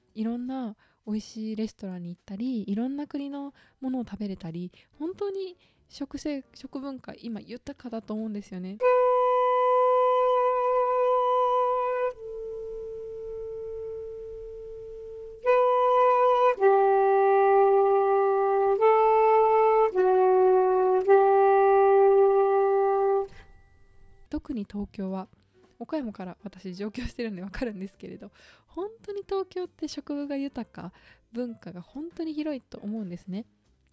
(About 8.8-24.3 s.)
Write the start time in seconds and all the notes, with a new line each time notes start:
8.80 B4
12.12 A4
15.43 B4
16.57 G4
18.78 A4
19.92 F#4
21.04 G4